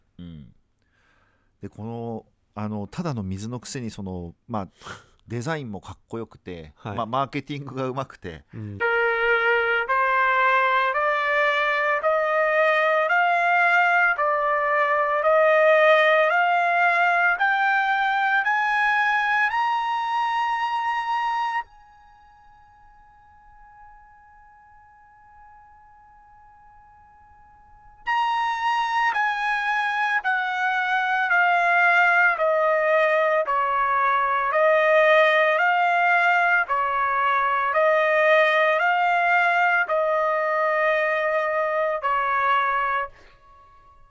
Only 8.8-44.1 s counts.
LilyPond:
\new Staff \with { instrumentName = "trumpet" } { \time 4/4 \tempo 4 = 56 ais'4 c''4 d''4 dis''4 | f''4 d''4 dis''4 f''4 | g''4 gis''4 ais''2 | gis''1~ |
gis''2 ais''4 gis''4 | fis''4 f''4 dis''4 cis''4 | dis''4 f''4 cis''4 dis''4 | f''4 dis''2 cis''4 | }